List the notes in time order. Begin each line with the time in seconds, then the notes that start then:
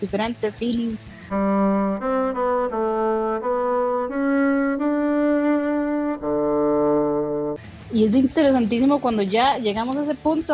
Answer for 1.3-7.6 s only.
1.30 G3
2.00 C4
2.33 B3
2.70 A3
3.41 B3
4.08 C#4
4.78 D4
6.21 D3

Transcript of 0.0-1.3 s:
diferentes, feeling.